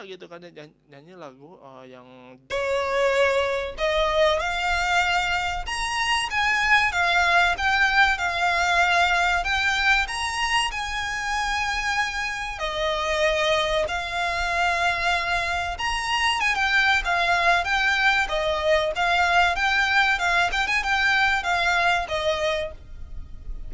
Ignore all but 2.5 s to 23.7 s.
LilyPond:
\new Staff \with { instrumentName = "violin" } { \time 4/4 \tempo 4 = 95 cis''2 dis''4 f''4~ | f''4 ais''4 gis''4 f''4 | g''4 f''2 g''4 | ais''4 gis''2. |
dis''2 f''2~ | f''4 ais''4 gis''16 g''8. f''4 | g''4 dis''4 f''4 g''4 | f''8 g''16 gis''16 g''4 f''4 dis''4 | }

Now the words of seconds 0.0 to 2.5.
gitu kan ya nyanyi, nyanyi lagu uh, yang